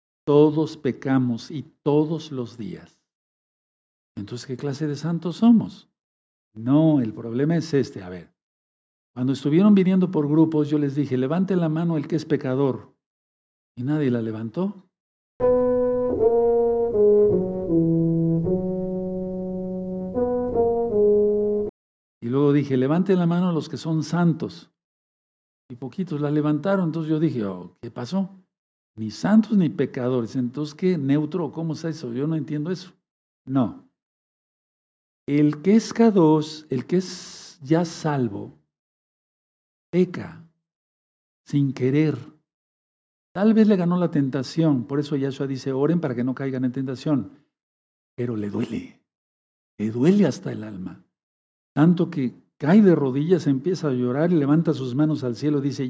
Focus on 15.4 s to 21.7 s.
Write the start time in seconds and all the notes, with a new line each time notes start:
15.40 B3
16.18 A#3
16.92 G#3
17.30 F#3
17.68 E3
18.44 F#3
20.14 B3
20.54 A#3
20.90 G#3